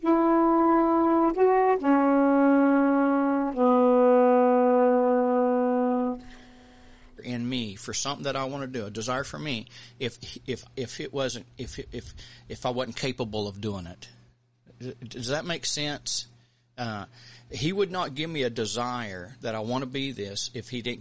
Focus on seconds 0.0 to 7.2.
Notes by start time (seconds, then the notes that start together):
0.00 E4
1.33 F#4
1.78 C#4
3.53 B3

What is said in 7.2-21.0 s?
in me for something that I want to do, a desire for me, if if if it wasn't if if if I wasn't capable of doing it. Does that make sense? Uh, he would not give me a desire that I want to be this if he didn't